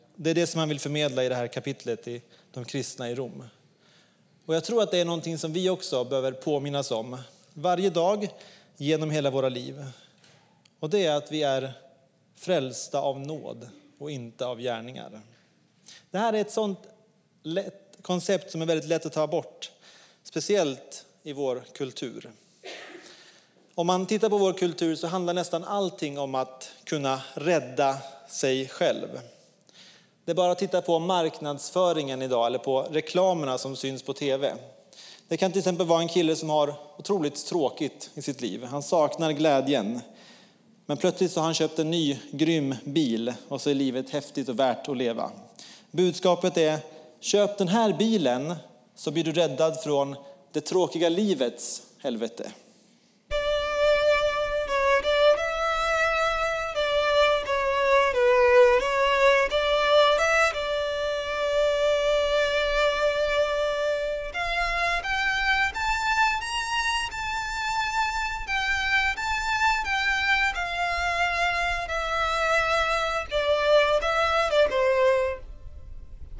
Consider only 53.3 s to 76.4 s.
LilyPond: \new Staff \with { instrumentName = "violin" } { \time 4/4 \tempo 4 = 87 d''2 cis''8 d''8 e''4~ | e''4 d''4 cis''4 b'4 | cis''4 d''4 e''8 d''4.~ | d''1 |
f''4 g''4 a''4 ais''4 | a''2 g''4 a''4 | g''4 f''2 e''4~ | e''4 d''4 e''8. d''16 c''4 | }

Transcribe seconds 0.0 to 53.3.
det är det som han vill förmedla i det här kapitlet i de kristna i Rom. Och jag tror att det är någonting som vi också behöver påminnas om varje dag genom hela våra liv. Och det är att vi är frälsta av nåd och inte av gärningar. Det här är ett sånt lätt koncept som är väldigt lätt att ta bort, speciellt i vår kultur. Om man tittar på vår kultur så handlar nästan allting om att kunna rädda sig själv. Det är bara att titta på marknadsföringen idag eller på reklamerna som syns på tv. Det kan till exempel vara en kille som har otroligt tråkigt i sitt liv. Han saknar glädjen. Men plötsligt så har han köpt en ny grym bil och så är livet häftigt och värt att leva. Budskapet är köp den här bilen så blir du räddad från det tråkiga livets helvete.